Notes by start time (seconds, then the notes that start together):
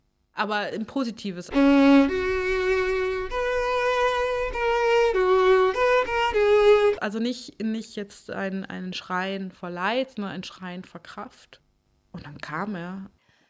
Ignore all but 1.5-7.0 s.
1.53 C#4
2.08 F#4
3.30 B4
4.53 A#4
5.14 F#4
5.74 B4
6.05 A#4
6.33 G#4